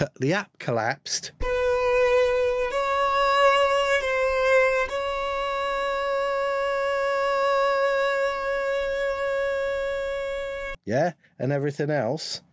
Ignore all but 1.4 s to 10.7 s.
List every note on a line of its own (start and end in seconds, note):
1.42 2.71 B4
2.71 4.01 C#5
4.01 4.88 C5
4.89 10.75 C#5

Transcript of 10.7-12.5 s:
Yeah, and everything else.